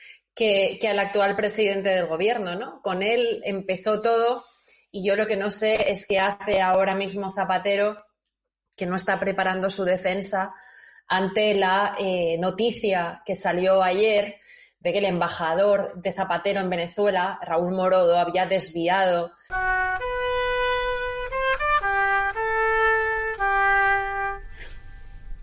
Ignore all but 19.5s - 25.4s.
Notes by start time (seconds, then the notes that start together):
19.50 F#4
19.99 B4
21.30 C5
21.59 D5
21.81 G4
22.34 A4
23.38 G4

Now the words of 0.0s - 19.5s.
que, que al actual presidente del gobierno, ¿no? Con él empezó todo y yo lo que no sé es qué hace ahora mismo Zapatero, que no está preparando su defensa ante la eh, noticia que salió ayer de que el embajador de Zapatero en Venezuela, Raúl Morodo, había desviado